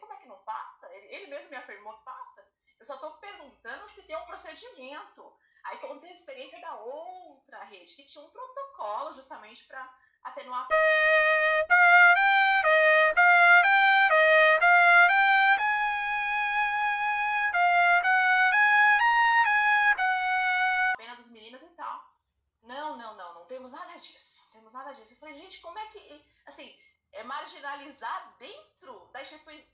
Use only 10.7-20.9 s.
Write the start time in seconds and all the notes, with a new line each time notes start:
10.70 D#5
11.69 F5
12.15 G5
12.63 D#5
13.16 F5
13.63 G5
14.09 D#5
14.60 F5
15.08 G5
15.58 G#5
17.53 F5
18.03 F#5
18.52 G#5
18.99 A#5
19.45 G#5
19.97 F#5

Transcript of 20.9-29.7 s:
pena dos meninos e tal. Não, não, não, não temos nada disso. Não temos nada disso. Eu falei, gente, como é que. Assim, é marginalizar dentro da instituição.